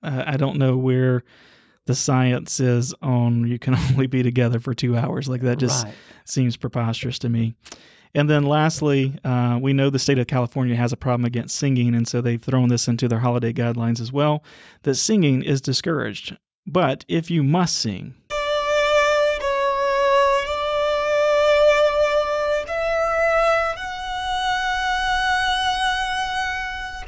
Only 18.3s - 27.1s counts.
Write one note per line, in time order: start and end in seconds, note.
18.30 19.39 D5
19.41 20.45 C#5
20.45 22.63 D5
22.67 23.75 E5
23.75 27.03 F#5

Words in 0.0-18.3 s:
Uh, I don't know where the science is on you can only be together for two hours. Like that just right. seems preposterous to me. And then lastly, uh, we know the state of California has a problem against singing, and so they've thrown this into their holiday guidelines as well that singing is discouraged. But if you must sing,